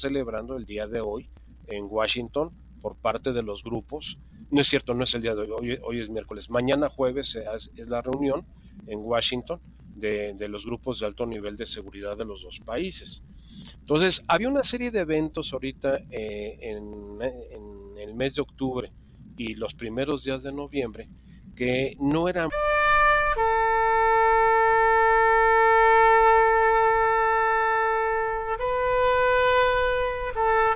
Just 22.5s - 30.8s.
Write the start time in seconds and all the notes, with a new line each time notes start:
22.50 D5
23.36 A4
28.59 B4
30.35 A4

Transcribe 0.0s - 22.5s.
celebrando el día de hoy en Washington por parte de los grupos. No es cierto, no es el día de hoy, hoy, es miércoles. Mañana jueves es, la reunión en Washington de, los grupos de alto nivel de seguridad de los dos países. Entonces, había una serie de eventos ahorita eh, en, el mes de octubre y los primeros días de noviembre que no eran